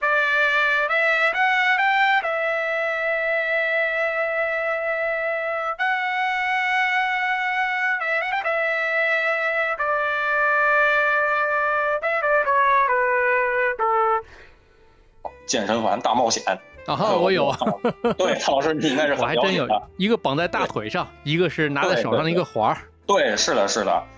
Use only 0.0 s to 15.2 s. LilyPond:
\new Staff \with { instrumentName = "trumpet" } { \time 4/4 \tempo 4 = 135 d''2 e''4 fis''4 | g''4 e''2.~ | e''1~ | e''4 fis''2.~ |
fis''2 e''8 fis''16 g''16 e''4~ | e''2 d''2~ | d''2. e''8 d''8 | cis''4 b'2 a'4 | }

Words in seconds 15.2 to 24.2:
《健身环大冒险》。啊哈，我有，对，唐老师你应该是我还真有。一个绑在大腿上，一个是拿在手上的一个环儿。对，是的，是的。